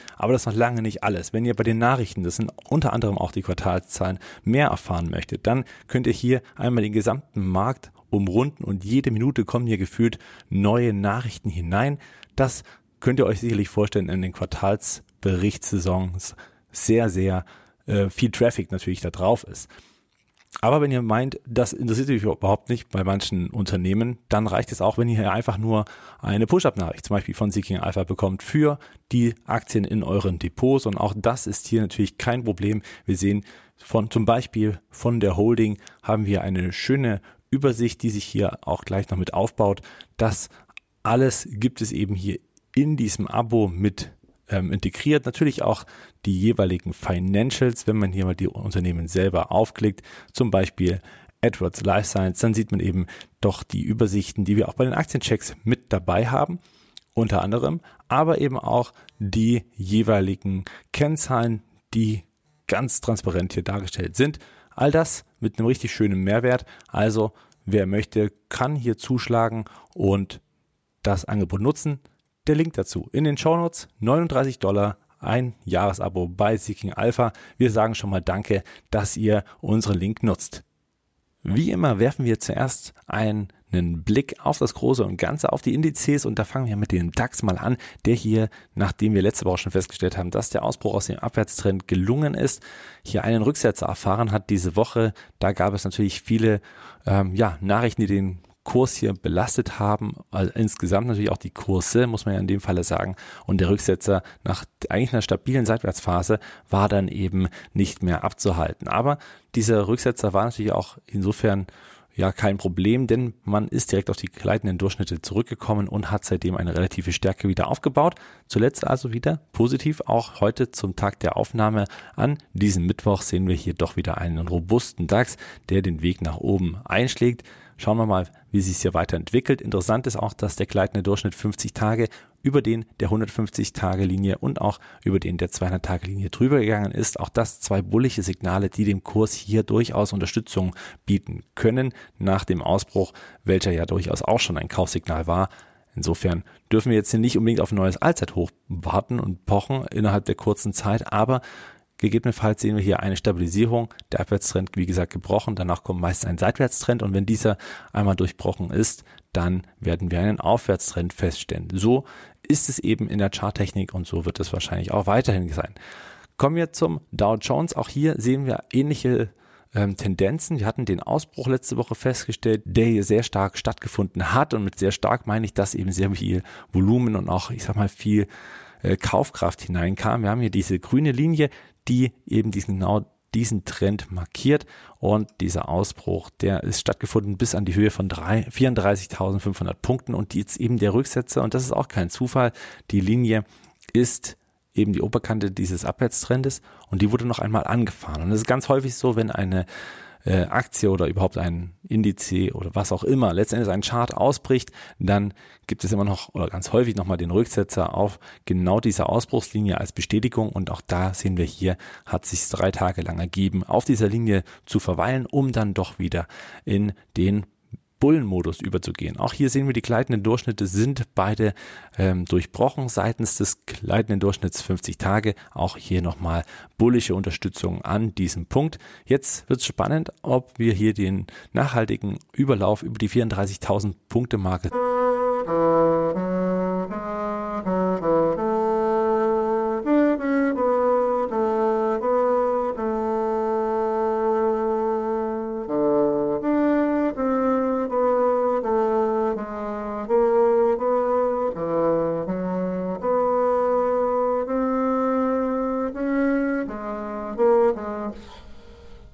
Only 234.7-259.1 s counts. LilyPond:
\new Staff \with { instrumentName = "bassoon" } { \time 4/4 \tempo 4 = 82 b4 e4 fis4 gis4 | fis8 e8 a2 d'8 cis'8 | b4 a4 b4 a4~ | a2. d4 |
d'4 c'4 b4 a4 | gis4 ais4 b4 e4 | fis4 b2 c'4~ | c'4 cis'4 gis4 ais8 gis8 | }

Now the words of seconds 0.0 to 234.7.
Aber das ist noch lange nicht alles. Wenn ihr bei den Nachrichten, das sind unter anderem auch die Quartalszahlen, mehr erfahren möchtet, dann könnt ihr hier einmal den gesamten Markt umrunden und jede Minute kommen hier gefühlt neue Nachrichten hinein. Das könnt ihr euch sicherlich vorstellen in den Quartalsberichtssaisons sehr, sehr äh, viel Traffic natürlich da drauf ist. Aber wenn ihr meint, das interessiert euch überhaupt nicht bei manchen Unternehmen, dann reicht es auch, wenn ihr einfach nur eine Push-Up-Nachricht zum Beispiel von Seeking Alpha bekommt für die Aktien in euren Depots. Und auch das ist hier natürlich kein Problem. Wir sehen von zum Beispiel von der Holding haben wir eine schöne Übersicht, die sich hier auch gleich noch mit aufbaut. Das alles gibt es eben hier in diesem Abo mit ähm, integriert. Natürlich auch die jeweiligen Financials, wenn man hier mal die Unternehmen selber aufklickt, zum Beispiel Edwards Life Science, dann sieht man eben doch die Übersichten, die wir auch bei den Aktienchecks mit dabei haben, unter anderem, aber eben auch die jeweiligen Kennzahlen, die ganz transparent hier dargestellt sind. All das mit einem richtig schönen Mehrwert. Also wer möchte, kann hier zuschlagen und das Angebot nutzen. Der Link dazu in den Shownotes 39 Dollar ein Jahresabo bei Seeking Alpha. Wir sagen schon mal Danke, dass ihr unseren Link nutzt. Wie immer werfen wir zuerst einen Blick auf das Große und Ganze, auf die Indizes und da fangen wir mit dem DAX mal an, der hier, nachdem wir letzte Woche schon festgestellt haben, dass der Ausbruch aus dem Abwärtstrend gelungen ist, hier einen Rücksetzer erfahren hat diese Woche. Da gab es natürlich viele ähm, ja, Nachrichten, die den Kurs hier belastet haben. Also insgesamt natürlich auch die Kurse, muss man ja in dem Falle sagen. Und der Rücksetzer nach eigentlich einer stabilen Seitwärtsphase war dann eben nicht mehr abzuhalten. Aber dieser Rücksetzer war natürlich auch insofern ja kein Problem, denn man ist direkt auf die gleitenden Durchschnitte zurückgekommen und hat seitdem eine relative Stärke wieder aufgebaut. Zuletzt also wieder positiv, auch heute zum Tag der Aufnahme an diesem Mittwoch sehen wir hier doch wieder einen robusten DAX, der den Weg nach oben einschlägt. Schauen wir mal, wie sich es hier weiterentwickelt. Interessant ist auch, dass der gleitende Durchschnitt 50 Tage über den der 150-Tage-Linie und auch über den der 200-Tage-Linie drüber gegangen ist. Auch das zwei bullische Signale, die dem Kurs hier durchaus Unterstützung bieten können nach dem Ausbruch, welcher ja durchaus auch schon ein Kaufsignal war. Insofern dürfen wir jetzt hier nicht unbedingt auf ein neues Allzeithoch warten und pochen innerhalb der kurzen Zeit, aber Gegebenenfalls sehen wir hier eine Stabilisierung, der Abwärtstrend wie gesagt gebrochen, danach kommt meist ein Seitwärtstrend und wenn dieser einmal durchbrochen ist, dann werden wir einen Aufwärtstrend feststellen. So ist es eben in der Charttechnik und so wird es wahrscheinlich auch weiterhin sein. Kommen wir zum Dow Jones. Auch hier sehen wir ähnliche ähm, Tendenzen. Wir hatten den Ausbruch letzte Woche festgestellt, der hier sehr stark stattgefunden hat und mit sehr stark meine ich, dass eben sehr viel Volumen und auch, ich sag mal, viel äh, Kaufkraft hineinkam. Wir haben hier diese grüne Linie, die eben diesen genau diesen Trend markiert. Und dieser Ausbruch, der ist stattgefunden bis an die Höhe von 34.500 Punkten. Und jetzt eben der Rücksetzer. Und das ist auch kein Zufall. Die Linie ist eben die Oberkante dieses Abwärtstrendes. Und die wurde noch einmal angefahren. Und es ist ganz häufig so, wenn eine äh, Aktie oder überhaupt ein Indiz oder was auch immer letztendlich ein Chart ausbricht, dann gibt es immer noch oder ganz häufig nochmal den Rücksetzer auf genau diese Ausbruchslinie als Bestätigung. Und auch da sehen wir hier, hat sich drei Tage lang ergeben, auf dieser Linie zu verweilen, um dann doch wieder in den Bullenmodus überzugehen. Auch hier sehen wir, die gleitenden Durchschnitte sind beide ähm, durchbrochen seitens des gleitenden Durchschnitts 50 Tage. Auch hier nochmal bullische Unterstützung an diesem Punkt. Jetzt wird es spannend, ob wir hier den nachhaltigen Überlauf über die 34.000 Punkte Marke